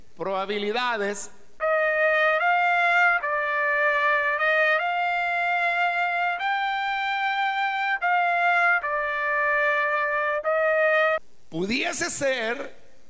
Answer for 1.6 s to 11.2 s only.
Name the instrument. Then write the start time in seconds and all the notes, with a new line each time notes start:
trumpet
1.60 D#5
2.39 F5
3.21 D5
4.38 D#5
4.79 F5
6.39 G5
8.01 F5
8.82 D5
10.44 D#5